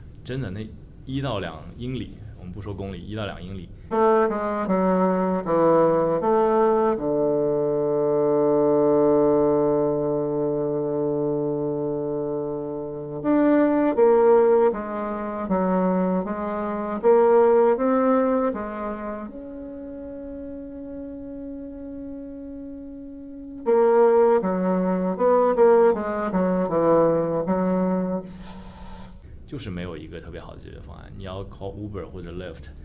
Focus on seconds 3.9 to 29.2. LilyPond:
\new Staff \with { instrumentName = "bassoon" } { \time 4/4 \tempo 4 = 79 a8 gis8 fis4 e4 a4 | d1~ | d1~ | d16 d'4 ais4 gis4 fis8.~ |
fis16 gis4 ais4 c'4 gis8.~ | gis16 cis'2.~ cis'8.~ | cis'2 ais4 fis4 | b8 ais8 gis8 fis8 e4 fis4 | }